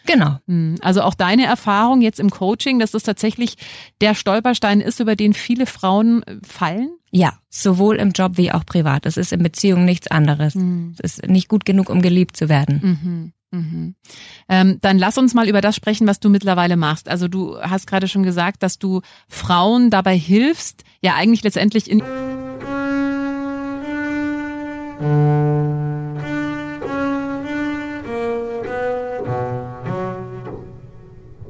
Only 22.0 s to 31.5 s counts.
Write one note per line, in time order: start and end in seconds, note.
22.00 22.61 C4
22.63 23.81 C#4
23.81 24.99 D4
24.99 26.21 D3
26.21 26.82 D4
26.85 27.43 C#4
27.43 28.04 D4
28.05 28.65 A#3
28.65 29.26 B3
29.26 29.86 B2
29.86 30.47 F#3